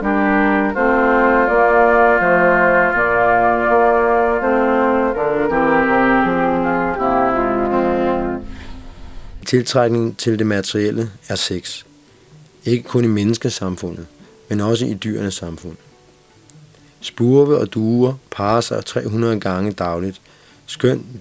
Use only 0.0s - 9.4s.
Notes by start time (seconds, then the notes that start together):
0.00 G3 D4 G4 A#4
0.73 A3 C4 F4 C5
1.47 A#3 D5
2.20 F3 A3 C5
2.93 A#2 A#3 D5
3.69 A#3
4.40 A3 C4 C5
5.14 D3 D4 A#4
5.48 E3 C4 G4
5.87 C3
6.22 F3 G#4
6.63 F4
6.95 C3 A#3 E4 G4
7.32 G#3 F4
7.68 F2 C4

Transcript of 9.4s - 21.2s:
tiltrækningen til det materielle er sex. Ikke kun i menneskesamfundet, men også i dyrenes samfund. Spurve og duer parer sig 300 gange dagligt, skønt